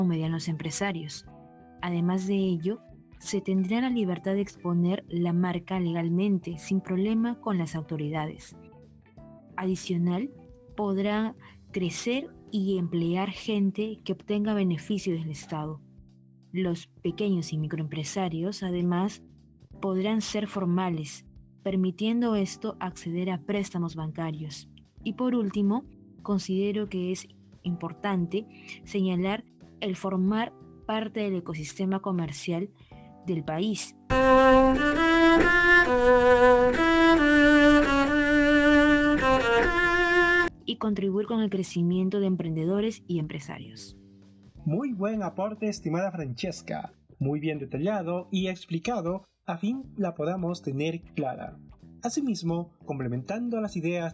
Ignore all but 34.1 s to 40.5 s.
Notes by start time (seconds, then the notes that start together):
34.10 C4
34.77 D4
34.96 E4
35.43 F4
35.85 B3
36.76 E4
37.17 D4
37.85 C#4
38.07 D4
39.20 C4
39.40 A#3
39.63 F4